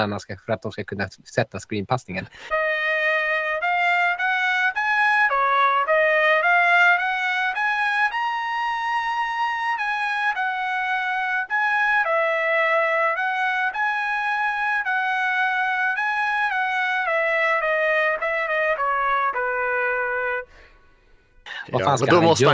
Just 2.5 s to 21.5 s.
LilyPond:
\new Staff \with { instrumentName = "trumpet" } { \time 4/4 \tempo 4 = 107 dis''2 f''4 fis''4 | gis''4 cis''4 dis''4 f''4 | fis''4 gis''4 ais''2~ | ais''4 gis''4 fis''2 |
gis''4 e''2 fis''4 | gis''2 fis''2 | gis''4 fis''4 e''4 dis''4 | e''8 dis''8 cis''4 b'2 | }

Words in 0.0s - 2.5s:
annan ska, för att de ska kunna sätta screenpassningen.